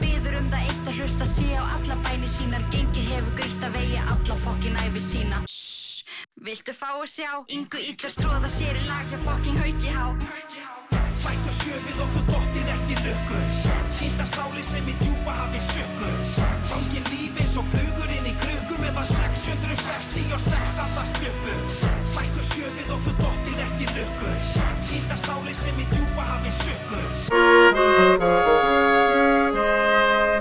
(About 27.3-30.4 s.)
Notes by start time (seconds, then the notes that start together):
27.30 A#3 F4 A#4 C#5
27.70 G#3 F#4 C5 D#5
27.96 F#3
28.17 F3 G#4 C#5 F5
28.44 D#3
28.61 C#3
29.07 C#4
29.52 G#3 C5 D#5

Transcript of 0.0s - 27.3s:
Byður um það eitt að hlusta sé á alla bæni sínar. Gengi hefur grítt að vegi alla fokkin æfi sína. Viltu fá að sjá? Yngu yllur tróða sér í lag hjá fokkin haugi há. Bæta sjöfið þú dottir eftir lukku. Týnda sáli sem í djúpa hafi sökku Fangin líf eins og flugur inn í krukku meðan 666 andast uppu Bættu sjöfið og þú dottir eftir lukku. Týnda sáli sem í djúpa hafi sökku